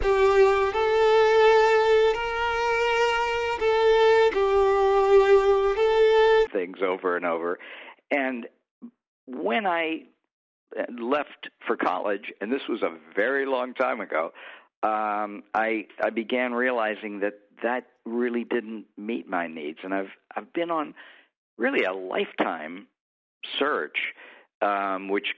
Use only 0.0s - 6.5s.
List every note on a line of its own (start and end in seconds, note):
0.02 0.73 G4
0.73 2.14 A4
2.14 3.58 A#4
3.59 4.32 A4
4.33 5.76 G4
5.76 6.47 A4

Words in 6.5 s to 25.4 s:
things over and over, and when I left for college, and this was a very long time ago, um, I I began realizing that that really didn't meet my needs, and I've I've been on really a lifetime search, um, which